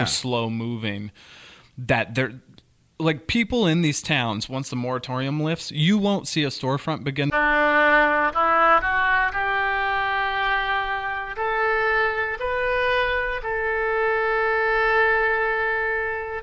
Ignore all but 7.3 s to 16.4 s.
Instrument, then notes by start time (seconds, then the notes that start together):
oboe
7.31 D4
8.33 E4
8.81 F#4
9.32 G4
11.36 A4
12.39 B4
13.42 A4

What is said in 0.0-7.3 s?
slow moving that they're like people in these towns once the moratorium lifts you won't see a storefront begin